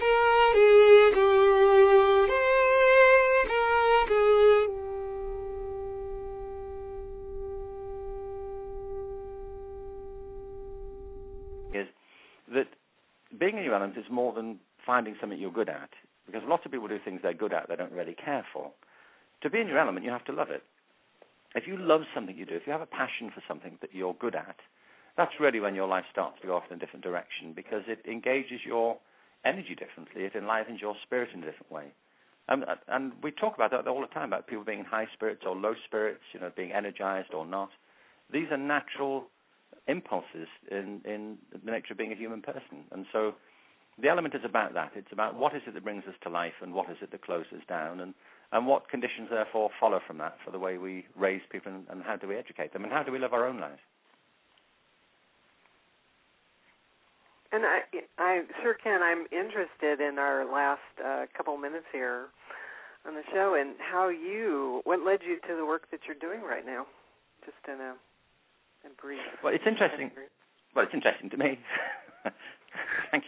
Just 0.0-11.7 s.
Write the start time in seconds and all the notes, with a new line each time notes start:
0.00 A#4
0.53 G#4
1.14 G4
2.28 C5
3.48 A#4
4.07 G#4
4.66 G4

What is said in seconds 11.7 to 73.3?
is that being in your element is more than finding something you're good at, because lots of people do things they're good at they don't really care for. To be in your element, you have to love it. If you love something you do, if you have a passion for something that you're good at, that's really when your life starts to go off in a different direction because it engages your energy differently. It enlivens your spirit in a different way. Um, and we talk about that all the time about people being in high spirits or low spirits, you know, being energized or not. These are natural impulses in, in the nature of being a human person. And so the element is about that. It's about what is it that brings us to life and what is it that closes down and, and what conditions therefore follow from that for the way we raise people and, and how do we educate them and how do we live our own lives. And I, I Sir Ken. I'm interested in our last uh, couple minutes here on the show and how you, what led you to the work that you're doing right now, just in a, in brief. Well, it's interesting. Well, it's interesting to me. Thank